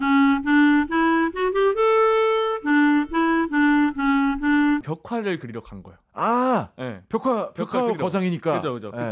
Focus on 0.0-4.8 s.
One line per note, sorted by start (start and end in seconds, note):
0.00 0.41 C#4
0.43 0.87 D4
0.88 1.31 E4
1.32 1.52 F#4
1.52 1.74 G4
1.74 2.62 A4
2.62 3.06 D4
3.10 3.48 E4
3.48 3.92 D4
3.94 4.38 C#4
4.38 4.81 D4